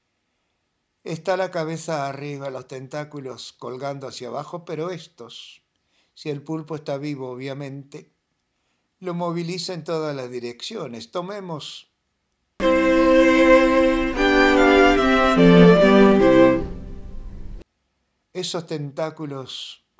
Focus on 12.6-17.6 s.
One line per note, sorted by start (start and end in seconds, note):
12.60 14.13 C4
12.60 14.15 E4
12.60 14.14 C5
12.60 14.15 C5
14.13 14.95 B3
14.13 14.99 D4
14.13 15.36 G4
14.13 14.56 G5
14.56 14.96 F5
14.96 15.36 C4
14.96 15.57 C4
14.96 15.37 E5
15.36 15.77 F3
15.36 15.77 A4
15.36 16.19 D5
15.57 15.65 B3
15.65 15.75 A3
15.80 16.19 G3
15.80 16.20 B3
15.80 16.62 G4
16.19 16.60 C3
16.19 16.61 E4
16.19 16.61 C5